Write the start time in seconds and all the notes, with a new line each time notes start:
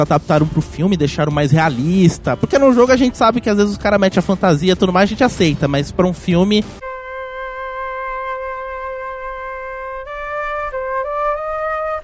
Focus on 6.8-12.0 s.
6.81 C5
10.05 D5
10.72 C5
11.04 D5
11.35 D#5